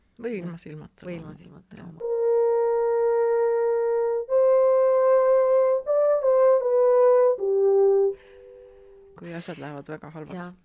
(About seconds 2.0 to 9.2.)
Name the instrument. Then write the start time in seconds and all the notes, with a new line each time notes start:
horn
2.00 A#4
4.28 C5
5.86 D5
6.22 C5
6.60 B4
7.38 G4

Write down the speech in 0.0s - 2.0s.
või ilma silmata. või ilma silmata looma.